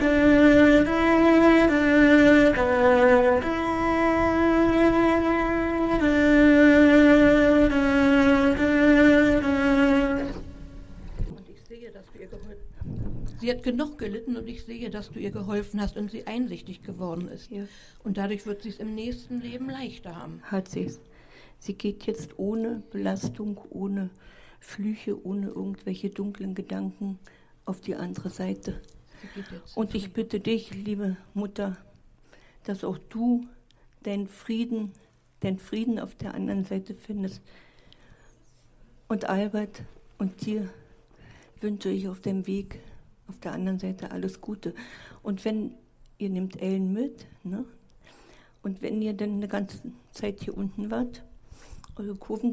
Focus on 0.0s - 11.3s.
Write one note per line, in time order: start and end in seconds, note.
0.00 0.85 D4
0.85 1.68 E4
1.68 2.54 D4
2.56 3.41 B3
3.42 5.99 E4
5.99 7.70 D4
7.70 8.56 C#4
8.56 9.42 D4
9.42 10.27 C#4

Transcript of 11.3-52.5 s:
Und ich sehe, dass du ihr geholfen hast. Sie hat genug gelitten und ich sehe, dass du ihr geholfen hast und sie einsichtig geworden ist. Ja. Und dadurch wird sie es im nächsten Leben leichter haben. Hat sie es. Sie geht jetzt ohne Belastung, ohne Flüche, ohne irgendwelche dunklen Gedanken auf die andere Seite. Und ich bitte dich, liebe Mutter, dass auch du deinen Frieden, deinen Frieden auf der anderen Seite findest. Und Albert und dir wünsche ich auf dem Weg auf der anderen Seite alles Gute. Und wenn ihr nehmt Ellen mit, ne? Und wenn ihr dann eine ganze Zeit hier unten wart, eure Kurven